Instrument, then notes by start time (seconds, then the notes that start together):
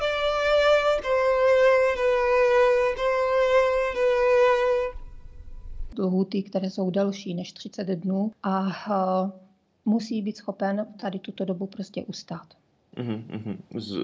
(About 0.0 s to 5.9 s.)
violin
0.00 D5
1.03 C5
1.96 B4
2.96 C5
3.94 B4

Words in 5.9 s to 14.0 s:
lhuty, které jsou delší než 30 dnů a musí být schopen tady tuto dobu prostě ustát. Uh-huh, Z,